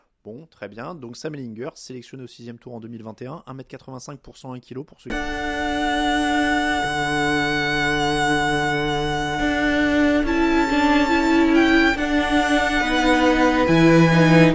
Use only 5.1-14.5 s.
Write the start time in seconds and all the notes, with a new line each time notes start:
5.10 D4 A4 F#5
6.83 D3
9.39 D4
10.23 C#4 E4 A5
10.69 D4
11.08 E4
11.54 G5
11.95 D4 F#5
12.80 B3 D#4 B4
13.66 E3 E4 G#5
14.12 D#4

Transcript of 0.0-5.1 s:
Bon, très bien. Donc Sam Ellinger, sélectionné au sixième tour en 2021, 1m85 pour 101 kg pour ceux